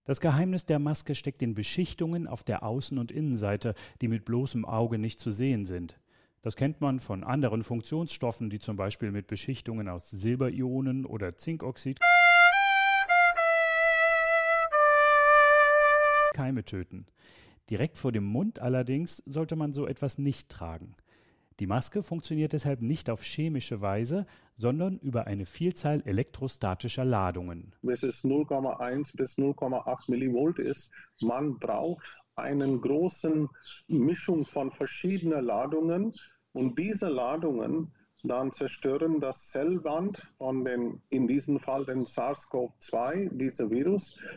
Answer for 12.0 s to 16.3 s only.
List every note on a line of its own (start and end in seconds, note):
12.01 12.51 F5
12.51 13.05 G5
13.08 13.35 F5
13.35 14.71 E5
14.71 16.32 D5